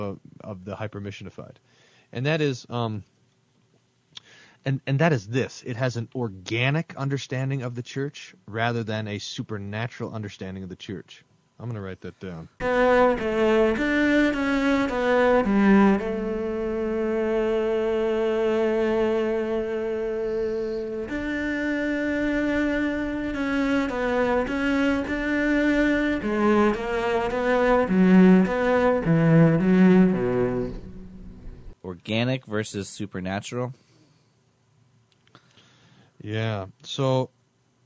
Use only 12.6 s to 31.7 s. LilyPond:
\new Staff \with { instrumentName = "cello" } { \time 4/4 \tempo 4 = 106 b4 a4 d'4 cis'4 | b4 g4 a2~ | a1~ | a2. d'4~ |
d'2. cis'4 | b4 cis'4 d'2 | gis4 ais4 b4 fis4 | b4 e4 fis4 b,4 | }